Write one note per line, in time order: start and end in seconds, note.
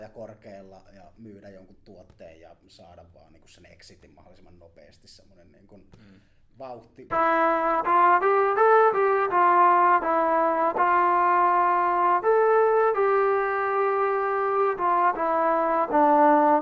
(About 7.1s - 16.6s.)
7.11 7.84 E4
7.85 8.21 F4
8.21 8.56 G4
8.56 8.93 A4
8.93 9.30 G4
9.30 10.02 F4
10.02 10.75 E4
10.77 12.22 F4
12.22 12.94 A4
12.94 14.77 G4
14.77 15.14 F4
15.15 15.88 E4
15.91 16.62 D4